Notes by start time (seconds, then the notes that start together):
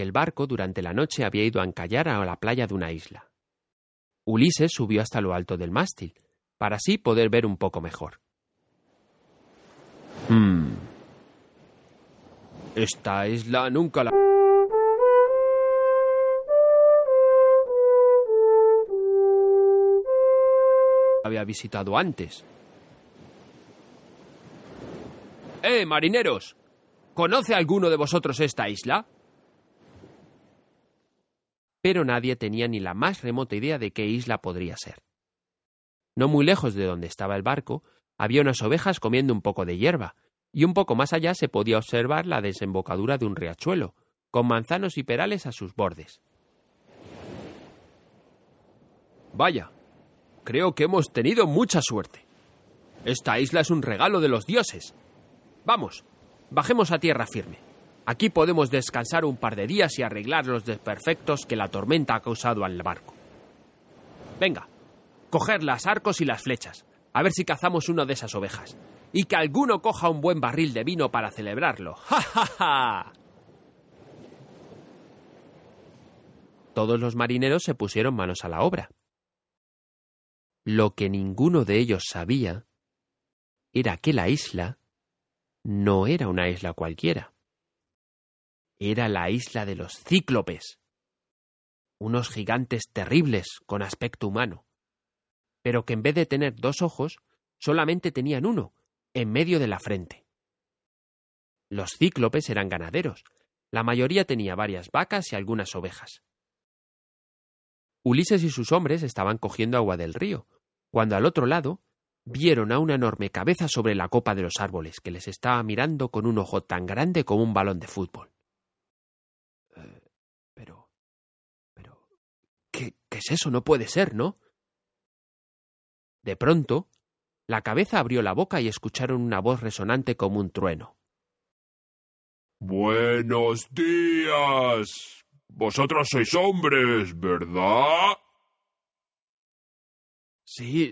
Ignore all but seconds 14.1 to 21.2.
14.10 G4
14.70 A4
14.97 B4
15.26 C5
16.47 D5
17.06 C5
17.66 B4
18.25 A4
18.88 G4
20.04 C5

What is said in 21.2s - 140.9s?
había visitado antes. ¡Eh, marineros! ¿Conoce alguno de vosotros esta isla? Pero nadie tenía ni la más remota idea de qué isla podría ser. No muy lejos de donde estaba el barco, había unas ovejas comiendo un poco de hierba, y un poco más allá se podía observar la desembocadura de un riachuelo, con manzanos y perales a sus bordes. Vaya, creo que hemos tenido mucha suerte. Esta isla es un regalo de los dioses. Vamos, bajemos a tierra firme. Aquí podemos descansar un par de días y arreglar los desperfectos que la tormenta ha causado al barco. Venga, coger las arcos y las flechas, a ver si cazamos una de esas ovejas. Y que alguno coja un buen barril de vino para celebrarlo. ¡Ja, ja, ja! Todos los marineros se pusieron manos a la obra. Lo que ninguno de ellos sabía era que la isla no era una isla cualquiera. Era la isla de los cíclopes, unos gigantes terribles con aspecto humano, pero que en vez de tener dos ojos, solamente tenían uno, en medio de la frente. Los cíclopes eran ganaderos, la mayoría tenía varias vacas y algunas ovejas. Ulises y sus hombres estaban cogiendo agua del río, cuando al otro lado vieron a una enorme cabeza sobre la copa de los árboles que les estaba mirando con un ojo tan grande como un balón de fútbol. Eh, pero. pero. ¿qué, ¿Qué es eso? No puede ser, ¿no? De pronto, la cabeza abrió la boca y escucharon una voz resonante como un trueno. Buenos días. Vosotros sois hombres, ¿verdad? Sí,